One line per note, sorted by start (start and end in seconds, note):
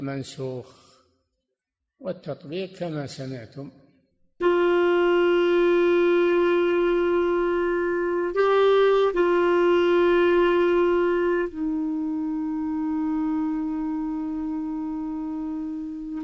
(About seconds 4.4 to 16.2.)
4.40 8.34 F4
8.34 9.13 G4
9.13 11.48 F4
11.48 16.22 D#4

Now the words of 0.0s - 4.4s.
منسوخ. والتطبيق كما سمعتم